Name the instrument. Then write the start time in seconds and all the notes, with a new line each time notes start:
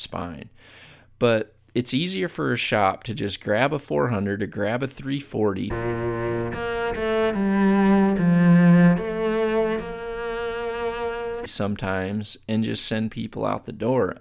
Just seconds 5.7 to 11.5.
cello
5.70 A#2
6.53 A#3
6.95 A3
7.34 G3
8.18 F3
8.97 A3
9.79 A#3